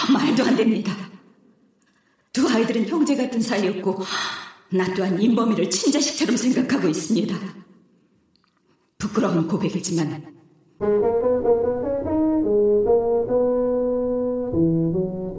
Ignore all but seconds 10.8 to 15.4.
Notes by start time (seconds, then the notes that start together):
10.80 G#3
11.02 A#3
11.21 B3
11.44 A#3
11.63 B3
11.83 C#4
12.05 D#4
12.43 G#3
12.85 A#3
13.28 B3
14.52 E3
14.92 F#3